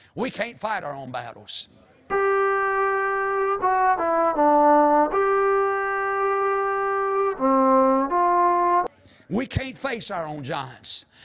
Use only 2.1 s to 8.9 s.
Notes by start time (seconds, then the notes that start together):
2.10 G4
3.61 F#4
3.98 E4
4.35 D4
5.11 G4
7.38 C4
8.09 F4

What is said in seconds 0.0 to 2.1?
We can't fight our own battles.